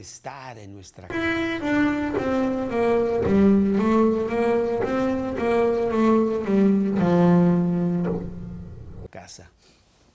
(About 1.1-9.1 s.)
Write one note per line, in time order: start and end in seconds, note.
1.10 1.61 E4
1.61 2.14 D4
2.17 2.70 C4
2.70 3.23 A#3
3.25 3.78 G3
3.78 4.29 A3
4.29 4.83 A#3
4.83 5.36 C4
5.38 5.91 A#3
5.91 6.44 A3
6.44 6.98 G3
6.99 8.06 F3